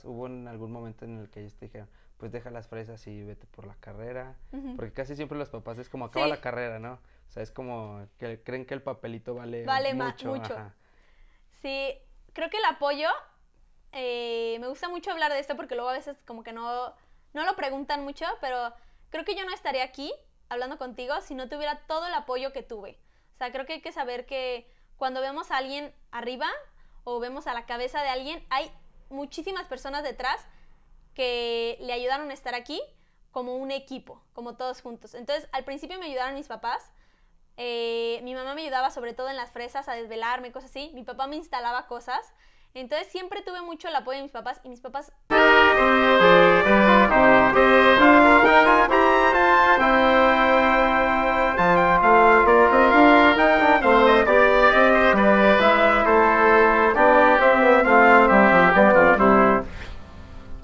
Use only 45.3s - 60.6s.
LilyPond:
<<
  \new Staff \with { instrumentName = "trumpet" } { \time 4/4 \tempo 4 = 134 dis''2 d''2 | c''4 dis''4 f''4 g''8 gis''8 | ais''4 a''4 g''2~ | g''2 a''8 g''8 f''4 |
d''8 dis''8 f''4 g''4 f''8 dis''8 | d''4 dis''4 d''4 e''4 | c''2 d''4 e''4 | f''4 e''4 d''4 c''4 | }
  \new Staff \with { instrumentName = "oboe" } { \time 4/4 ais'4 c''2 b'4 | g'4 c''4. ais'4. | c''1~ | c''1 |
ais'2. c''4 | d''4. c''8 b'2 | a'2 g'2 | f'4 g'4. f'8 e'4 | }
  \new Staff \with { instrumentName = "trombone" } { \time 4/4 g'2 gis'4 g'8 f'8 | dis'4 g'4 f'4 dis'8 f'8 | g'4 f'4 e'2~ | e'2 f'2~ |
f'2 dis'8 d'8 c'4 | g'2. e'4~ | e'2 d'4 c'8 b8 | c'2 b4 g4 | }
  \new Staff \with { instrumentName = "bassoon" } { \time 4/4 dis'4 c'4 f4 g4 | c4 c'4 d'4 dis'4 | e'4 f'4 c'2~ | c'2 f4 a4 |
ais8 c'8 d'4 dis'4 a4 | b4 c'4 g4 gis4 | a2 b4 c'4 | a4 g8 f8 g8 f,8 c4 | }
>>